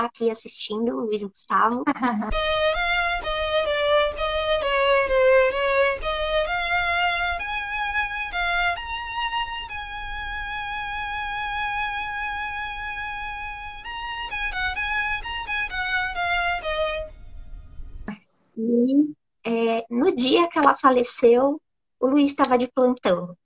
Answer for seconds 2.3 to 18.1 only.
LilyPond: \new Staff \with { instrumentName = "violin" } { \time 4/4 \tempo 4 = 130 dis''4 f''4 dis''4 d''4 | dis''4 cis''4 c''4 cis''4 | dis''4 f''2 gis''4~ | gis''4 f''4 ais''2 |
gis''1~ | gis''1~ | gis''4 ais''4 gis''8 fis''8 gis''4 | ais''8 gis''8 fis''4 f''4 dis''4 | }